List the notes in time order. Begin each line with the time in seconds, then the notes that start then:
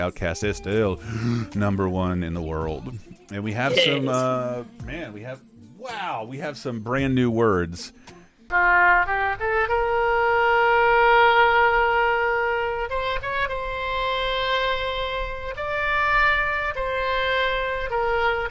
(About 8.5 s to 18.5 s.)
8.50 F4
9.06 G4
9.40 A4
9.68 A#4
12.89 C5
13.22 C#5
13.48 C5
15.56 D5
16.75 C5
17.90 A#4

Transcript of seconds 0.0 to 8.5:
Outkast is still number one in the world. And we have some, uh, man, we have Wow, we have some brand new words.